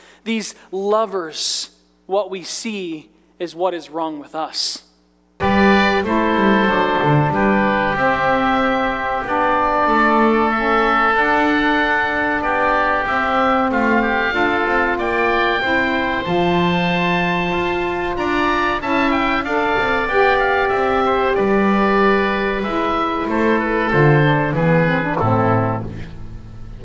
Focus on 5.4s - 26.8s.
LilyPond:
<<
  \new Staff \with { instrumentName = "oboe" } { \time 4/4 \tempo 4 = 94 d''4 c''2 b'4 | e''2 d''2 | e''4 fis''2 d''4 | e''4 f''2 g''4~ |
g''4 a''2. | ais''4 a''8 g''8 f''4 g''8 f''8 | e''4 d''2 e''4 | c''8 b'8 c''4 b'4 a'4 | }
  \new Staff \with { instrumentName = "oboe" } { \time 4/4 b'4 a'2 g'4~ | g'2. a'4~ | a'2. g'4~ | g'4 f'8 g'8 a'4 d''4 |
c''1 | d''4 e''4 d''2~ | d''8 c''8 b'2. | a'2 gis'4 e'4 | }
  \new Staff \with { instrumentName = "saxophone" } { \time 4/4 g'4 e'4 d'2 | c'2 d'2 | cis'4 d'2. | c'2 f'2 |
e'4 f'2.~ | f'4 e'4 a'4 g'4~ | g'2. e'4~ | e'4 f'8 d'8 b8 c'16 d'16 c'4 | }
  \new Staff \with { instrumentName = "double bass" } { \time 4/4 g4 a8 g8 fis8 d8 g4 | c'2 b4 a4~ | a4 d'2 b4 | c'4 a4 d'8 c'8 ais4 |
c'4 f2 f'4 | d'4 cis'4 d'8 c'8 b4 | c'4 g2 gis4 | a4 d4 e4 a,4 | }
>>